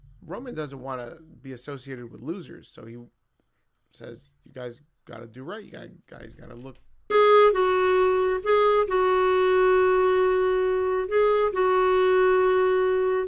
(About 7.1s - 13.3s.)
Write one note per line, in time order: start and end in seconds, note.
7.10 7.52 G#4
7.52 8.40 F#4
8.43 8.87 G#4
8.87 11.08 F#4
11.08 11.52 G#4
11.52 13.27 F#4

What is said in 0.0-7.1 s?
Roman doesn't want to be associated with losers, so he says, "You guys got to do right. You guys got to look